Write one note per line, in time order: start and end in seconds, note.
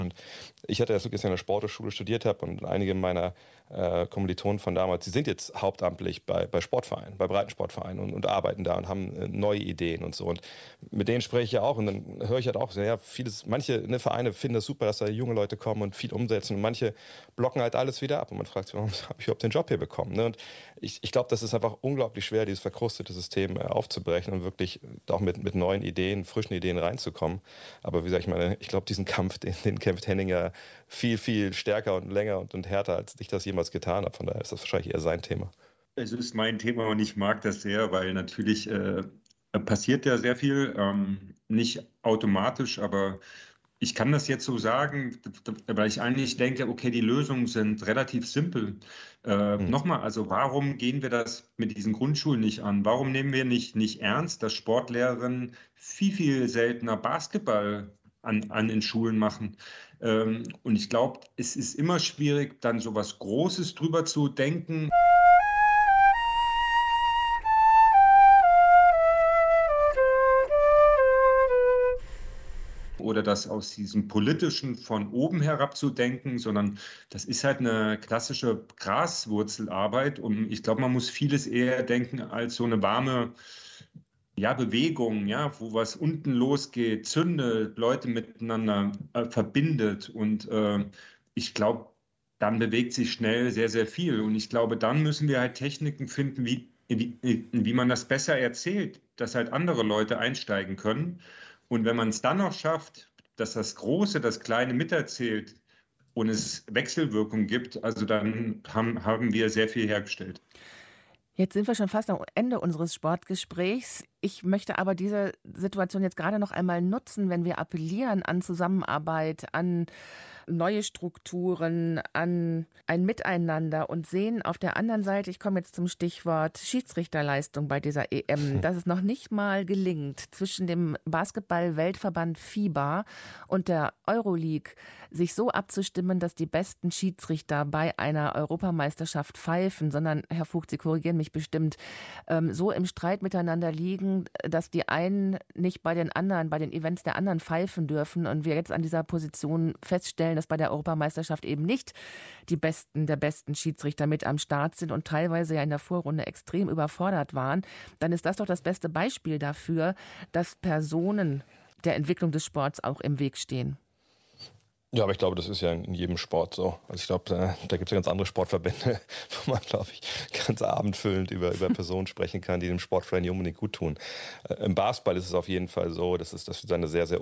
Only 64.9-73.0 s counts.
64.90 65.39 F5
65.39 65.87 G#5
65.87 66.12 G5
66.12 67.40 A#5
67.43 67.93 A5
67.93 68.42 G5
68.42 68.91 F5
68.91 69.68 E5
69.68 69.93 D5
69.95 70.46 C5
70.49 70.96 D5
70.96 71.47 C5
71.47 71.98 B4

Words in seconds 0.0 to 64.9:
Und ich hatte das Glück, dass ich der Sporthochschule studiert habe und einige meiner äh, Kommilitonen von damals, die sind jetzt hauptamtlich bei, bei Sportvereinen, bei Breitensportvereinen und, und arbeiten da und haben äh, neue Ideen und so. Und mit denen spreche ich ja auch und dann höre ich halt auch, ja, vieles, manche ne, Vereine finden das super, dass da junge Leute kommen und viel umsetzen und manche blocken halt alles wieder ab und man fragt sich, warum habe ich überhaupt den Job hier bekommen? Ne? Und ich, ich glaube, das ist einfach unglaublich schwer, dieses verkrustete System äh, aufzubrechen und wirklich auch mit, mit neuen Ideen, frischen Ideen reinzukommen. Aber wie sage ich mal, ich glaube, diesen Kampf, den, den kämpft Henning ja viel, viel stärker und länger und, und härter, als ich das jemals getan habe. Von daher ist das wahrscheinlich eher sein Thema. Es ist mein Thema und ich mag das sehr, weil natürlich äh, passiert ja sehr viel, ähm, nicht automatisch, aber ich kann das jetzt so sagen, weil ich eigentlich denke, okay, die Lösungen sind relativ simpel. Äh, mhm. Nochmal, also warum gehen wir das mit diesen Grundschulen nicht an? Warum nehmen wir nicht, nicht ernst, dass Sportlehrerinnen viel, viel seltener Basketball an, an den Schulen machen. Ähm, und ich glaube, es ist immer schwierig, dann so was Großes drüber zu denken